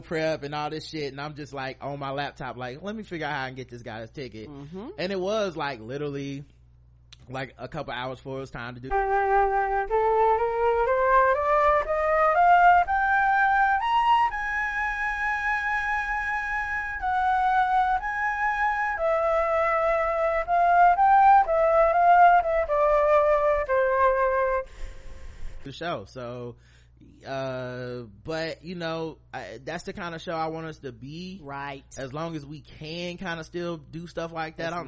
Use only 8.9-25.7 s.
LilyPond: \new Staff \with { instrumentName = "flute" } { \time 4/4 \tempo 4 = 122 g'2 a'4 ais'4 | c''4 d''4 dis''4 f''4 | g''2 ais''4 gis''4~ | gis''1~ |
gis''8 fis''2 gis''4.~ | gis''8 e''2. f''8~ | f''8 g''4 e''4 f''4 e''8 | d''2 c''2 | }